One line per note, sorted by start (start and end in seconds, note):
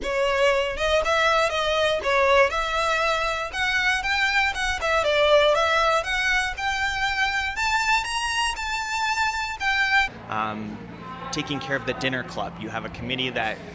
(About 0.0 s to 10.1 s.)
0.03 0.76 C#5
0.76 1.02 D#5
1.04 1.49 E5
1.49 2.00 D#5
2.03 2.50 C#5
2.50 3.50 E5
3.52 4.02 F#5
4.02 4.53 G5
4.54 4.79 F#5
4.81 5.04 E5
5.04 5.54 D5
5.54 6.03 E5
6.03 6.54 F#5
6.57 7.56 G5
7.56 8.04 A5
8.04 8.54 A#5
8.56 9.56 A5
9.59 10.08 G5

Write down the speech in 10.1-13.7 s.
um, taking care of the dinner club. You have a committee that